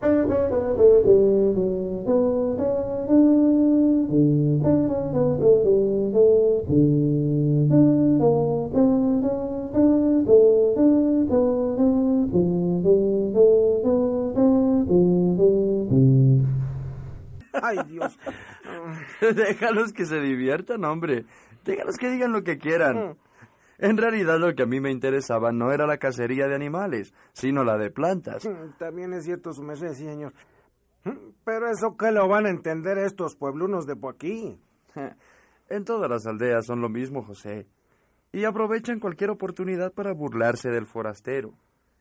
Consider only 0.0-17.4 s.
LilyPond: \new Staff \with { instrumentName = "tuba" } { \time 4/4 \tempo 4 = 117 d'8 cis'8 b8 a8 g4 fis4 | b4 cis'4 d'2 | d4 d'8 cis'8 b8 a8 g4 | a4 d2 d'4 |
ais4 c'4 cis'4 d'4 | a4 d'4 b4 c'4 | f4 g4 a4 b4 | c'4 f4 g4 c4 | }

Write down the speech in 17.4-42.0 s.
Ay, Dios. Déjalos que se diviertan, hombre. Déjalos que digan lo que quieran. En realidad lo que a mí me interesaba no era la cacería de animales, sino la de plantas. También es cierto su merced, sí, señor. Pero eso que lo van a entender estos pueblunos de por aquí. En todas las aldeas son lo mismo, José. Y aprovechan cualquier oportunidad para burlarse del forastero.